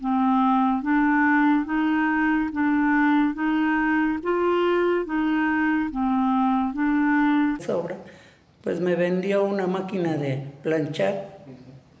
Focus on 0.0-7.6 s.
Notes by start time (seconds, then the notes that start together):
0.00 C4
0.82 D4
1.65 D#4
2.52 D4
3.34 D#4
4.23 F4
5.05 D#4
5.90 C4
6.73 D4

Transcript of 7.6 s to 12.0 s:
sobra, pues me vendió una máquina de planchar.